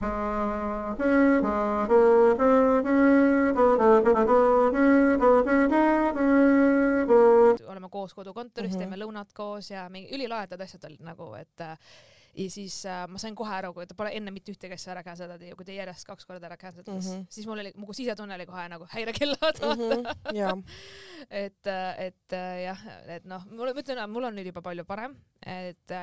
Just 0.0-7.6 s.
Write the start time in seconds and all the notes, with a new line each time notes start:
0.01 G#3
0.98 C#4
1.42 G#3
1.88 A#3
2.38 C4
2.83 C#4
3.54 B3
3.77 A3
4.04 A#3
4.13 A3
4.25 B3
4.71 C#4
5.19 B3
5.45 C#4
5.69 D#4
6.14 C#4
7.07 A#3